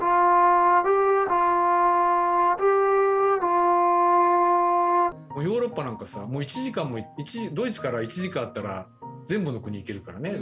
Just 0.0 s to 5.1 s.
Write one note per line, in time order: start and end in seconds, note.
0.00 0.84 F4
0.84 1.27 G4
1.29 2.57 F4
2.58 3.41 G4
3.41 5.12 F4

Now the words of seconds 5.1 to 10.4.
もうヨーロッパなんかさもう1時間も1時ドイツから1時間あったら 全部の国行けるからね、うん。